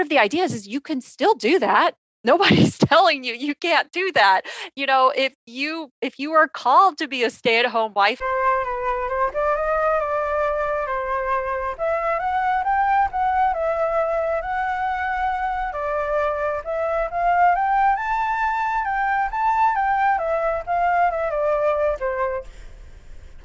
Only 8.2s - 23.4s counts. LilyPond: \new Staff \with { instrumentName = "flute" } { \time 4/4 \tempo 4 = 135 c''4 b'4 c''8 d''8 dis''4 | d''2 c''2 | e''4 fis''4 g''4 fis''4 | e''2 fis''2~ |
fis''4 d''2 e''4 | f''4 g''4 a''2 | g''4 a''4 g''4 e''4 | f''4 e''8 d''4. c''4 | }